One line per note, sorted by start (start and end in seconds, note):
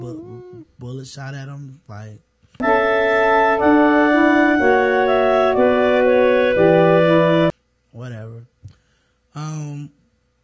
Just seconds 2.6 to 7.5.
2.60 3.61 C#4
2.60 4.10 A4
2.60 3.58 E5
2.60 3.59 A5
3.59 4.59 D4
3.59 4.57 D5
3.59 5.07 F#5
4.10 4.57 E4
4.57 5.56 A#3
4.57 6.53 F#4
4.57 5.56 C#5
5.07 5.53 E5
5.53 6.54 B3
5.53 7.50 B4
5.53 6.02 D5
6.05 6.54 C#5
6.53 7.50 E3
6.53 7.02 G4
6.53 7.50 D5
7.03 7.50 E4